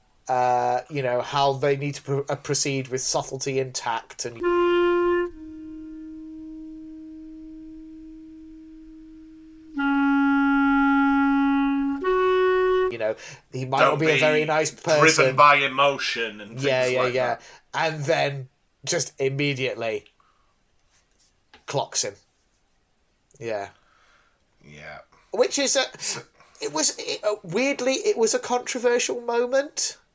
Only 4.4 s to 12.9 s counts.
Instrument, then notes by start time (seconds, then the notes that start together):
clarinet
4.40 F4
5.28 D#4
9.75 C#4
12.01 F#4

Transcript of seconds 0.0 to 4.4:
uh, you know, how they need to pr- uh, proceed with subtlety and tact, and